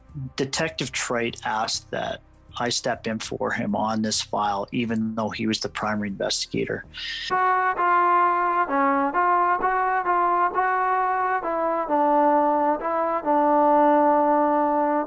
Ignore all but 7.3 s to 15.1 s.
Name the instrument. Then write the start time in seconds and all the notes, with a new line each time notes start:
trombone
7.30 F#4
7.77 F4
8.68 C#4
9.13 F4
9.61 F#4
10.05 F4
10.54 F#4
11.42 E4
11.88 D4
12.80 E4
13.24 D4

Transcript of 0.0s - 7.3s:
Detective Trite asked that I step in for him on this file, even though he was the primary investigator,